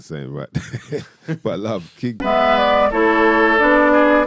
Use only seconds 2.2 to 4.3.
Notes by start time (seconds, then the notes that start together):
2.20 G#3 B3 B4 E5
2.57 D5
2.90 A3 E4 A4 C#5
3.58 B3 D4 D5
3.92 G#4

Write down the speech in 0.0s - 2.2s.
same, right? but love, King